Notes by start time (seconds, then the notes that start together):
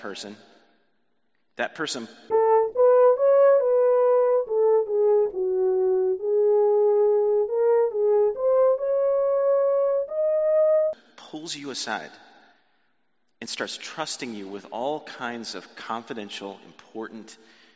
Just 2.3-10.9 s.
2.30 A4
2.75 B4
3.16 C#5
3.60 B4
4.47 A4
4.86 G#4
5.33 F#4
6.19 G#4
7.48 A#4
7.91 G#4
8.35 C5
8.77 C#5
10.08 D#5